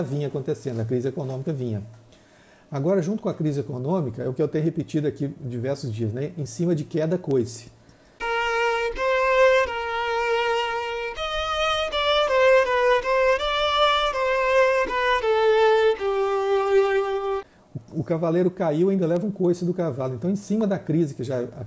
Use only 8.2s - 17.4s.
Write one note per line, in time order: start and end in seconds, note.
8.20 8.91 A#4
8.96 9.66 C5
9.66 11.14 A#4
11.16 11.90 D#5
11.91 12.28 D5
12.28 12.64 C5
12.64 13.01 B4
13.02 13.39 C5
13.39 14.13 D5
14.13 14.87 C5
14.88 15.21 B4
15.21 15.95 A4
15.98 17.43 G4